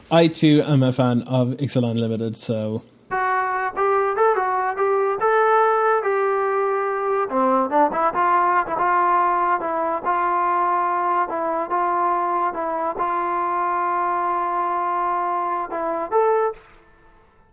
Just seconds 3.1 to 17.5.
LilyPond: \new Staff \with { instrumentName = "trombone" } { \time 4/4 \tempo 4 = 143 fis'4. g'4 a'8 fis'4 | g'4 a'2 g'4~ | g'2 c'4 d'8 e'8 | f'4~ f'16 e'16 f'2 e'8~ |
e'8 f'2. e'8~ | e'8 f'2 e'4 f'8~ | f'1~ | f'2 e'4 a'4 | }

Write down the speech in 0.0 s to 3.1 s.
I too am a fan of Ixalan Limited, so